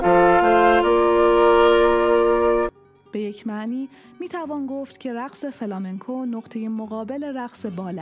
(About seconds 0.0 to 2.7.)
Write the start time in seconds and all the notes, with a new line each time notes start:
0.00 F3 F4 A4 F5
0.40 A3 C5
0.82 A#3 A#4 D5